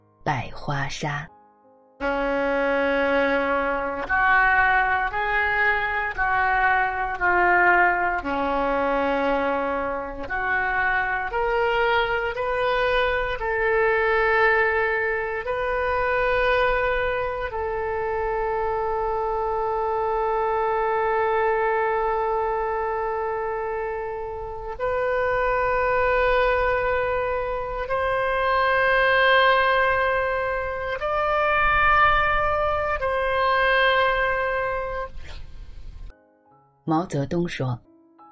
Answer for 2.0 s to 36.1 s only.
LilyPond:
\new Staff \with { instrumentName = "oboe" } { \time 4/4 \tempo 4 = 58 cis'2 fis'4 gis'4 | fis'4 f'4 cis'2 | fis'4 ais'4 b'4 a'4~ | a'4 b'2 a'4~ |
a'1~ | a'2 b'2~ | b'4 c''2. | d''2 c''2 | }